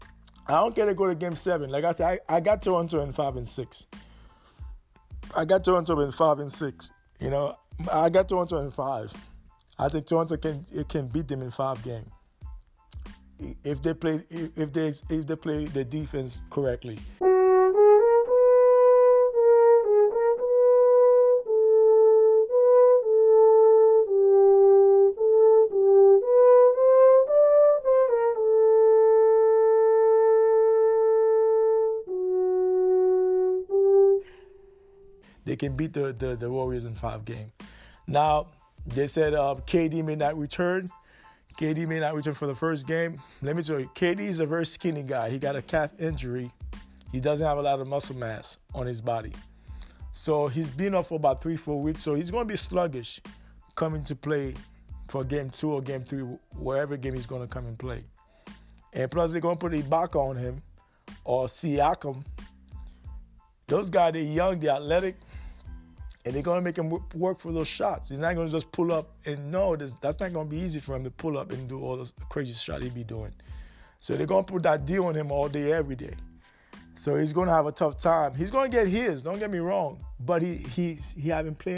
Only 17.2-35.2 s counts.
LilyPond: \new Staff \with { instrumentName = "horn" } { \time 4/4 \tempo 4 = 113 fis'4 gis'8 ais'8 b'2 | ais'4 gis'8 ais'8 b'2 | a'2 b'4 a'4~ | a'4 g'2 a'4 |
g'4 b'4 c''4 d''4 | c''8 ais'8 a'2.~ | a'1 | fis'2. g'4 | }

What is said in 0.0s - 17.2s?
I don't care to go to Game Seven. Like I said, I, I got Toronto in five and six. I got Toronto in five and six. You know, I got Toronto in five. I think Toronto can it can beat them in five games if they play if they if they play the defense correctly,